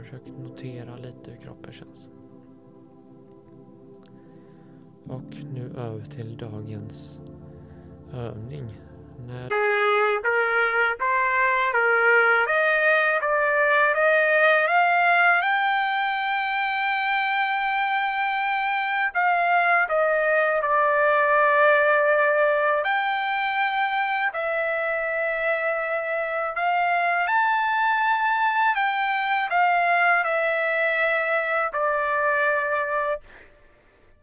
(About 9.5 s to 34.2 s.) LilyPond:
\new Staff \with { instrumentName = "trumpet" } { \time 4/4 \tempo 4 = 81 gis'4 ais'4 c''4 ais'4 | dis''4 d''4 dis''4 f''4 | g''1~ | g''4 f''4 dis''4 d''4~ |
d''2 g''2 | e''2. f''4 | a''2 g''4 f''4 | e''2 d''2 | }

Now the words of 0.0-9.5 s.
försök notera lite hur kroppen känns. Och nu över till dagens övning. När